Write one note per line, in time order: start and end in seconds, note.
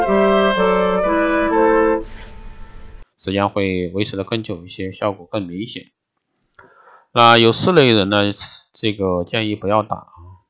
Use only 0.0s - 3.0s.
0.00 0.53 G4
0.00 0.98 C5
0.00 0.54 E5
0.07 0.56 G3
0.55 1.03 F#3
0.55 1.04 A4
0.55 1.53 D5
1.02 1.49 G#3
1.02 2.03 E4
1.02 1.50 B4
1.49 1.99 A3
1.49 1.99 A4
1.49 2.02 C5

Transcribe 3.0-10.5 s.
时间会维持的更久一些，效果更明显。那有四类人呢，这个建议不要打啊。